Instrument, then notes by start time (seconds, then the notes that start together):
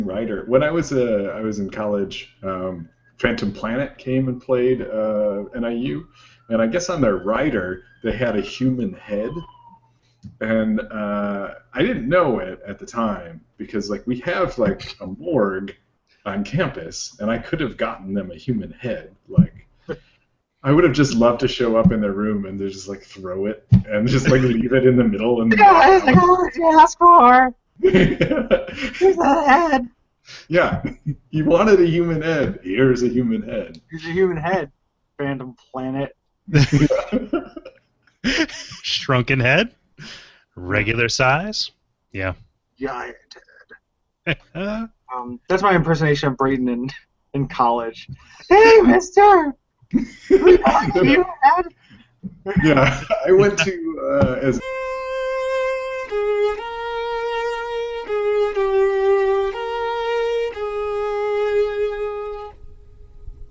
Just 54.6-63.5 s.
violin
54.60 C5
56.09 G#4
56.58 A#4
58.07 G#4
58.55 G4
59.53 A#4
60.54 G#4